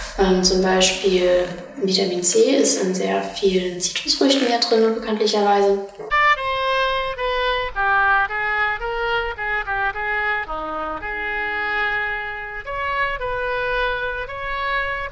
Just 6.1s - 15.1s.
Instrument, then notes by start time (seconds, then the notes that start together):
oboe
6.10 D5
6.36 C5
7.16 B4
7.75 G4
8.28 G#4
8.80 A#4
9.37 G#4
9.66 G4
9.93 G#4
10.47 D#4
11.01 G#4
12.65 C#5
13.19 B4
14.27 C#5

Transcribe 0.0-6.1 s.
Ähm, zum Beispiel Vitamin C ist in sehr vielen Zitrusfrüchten ja drin, bekanntlicherweise.